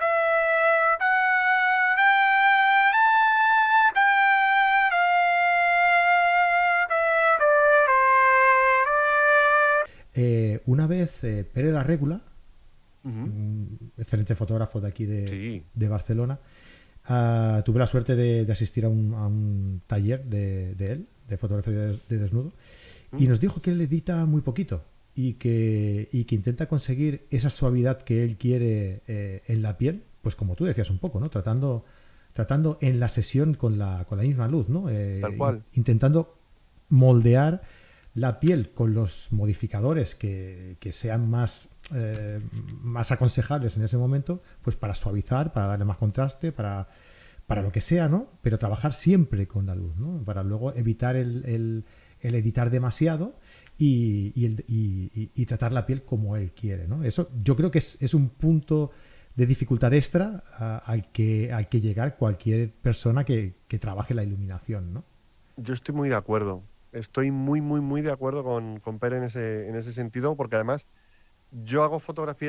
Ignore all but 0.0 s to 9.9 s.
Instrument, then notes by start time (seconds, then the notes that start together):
trumpet
0.00 E5
0.99 F#5
1.96 G5
2.93 A5
3.95 G5
4.90 F5
6.89 E5
7.39 D5
7.87 C5
8.85 D5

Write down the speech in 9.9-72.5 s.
eh, una vez eh, Pere La Regula, excelente fotógrafo de aquí de, Barcelona, ah, tuve la suerte de, asistir a un, taller de, él, de fotografía de, desnudo, y nos dijo que él edita muy poquito y que, y que intenta conseguir esa suavidad que él quiere eh, en la piel, pues como tú decías un poco, ¿no? Tratando tratando en la sesión con la, con la misma luz, ¿no? Eh, Tal cual. Intentando moldear la piel con los modificadores que, sean más, eh, más aconsejables en ese momento, pues para suavizar, para darle más contraste, para, para lo que sea, ¿no? Pero trabajar siempre con la luz, ¿no? Para luego evitar el, el, editar demasiado y, y, tratar la piel como él quiere, ¿no? Eso yo creo que es, es un punto de dificultad extra al, que, al que llegar cualquier persona que, trabaje la iluminación, ¿no? Yo estoy muy de acuerdo. Estoy muy, muy, muy de acuerdo con, con Pere en ese, en ese sentido, porque además yo hago fotografía